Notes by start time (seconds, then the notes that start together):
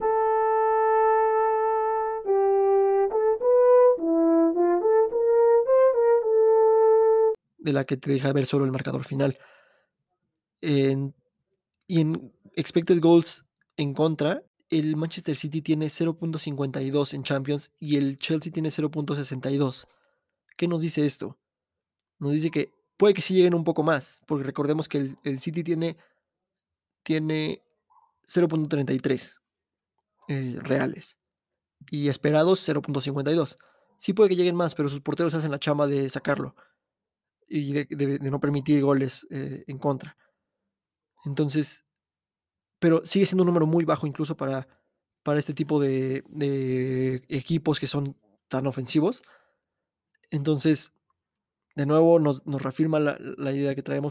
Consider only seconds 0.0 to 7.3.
0.01 A4
2.25 G4
3.11 A4
3.40 B4
3.98 E4
4.54 F4
4.81 A4
5.11 A#4
5.66 C5
5.94 A#4
6.21 A4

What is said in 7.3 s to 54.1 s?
de la que te deja ver solo el marcador final. y en expected goals en contra, el Manchester City tiene 0.52 en Champions y el Chelsea tiene 0.62. ¿Qué nos dice esto? Nos dice que puede que sí lleguen un poco más, porque recordemos que el, City tiene tiene 0.33 eh, reales y esperados 0.52. Sí puede que lleguen más, pero sus porteros hacen la chamba de sacarlo y de, no permitir goles eh, en contra. Entonces, pero sigue siendo un número muy bajo incluso para, para este tipo de, equipos que son tan ofensivos. Entonces, de nuevo, nos, reafirma la, idea que traemos.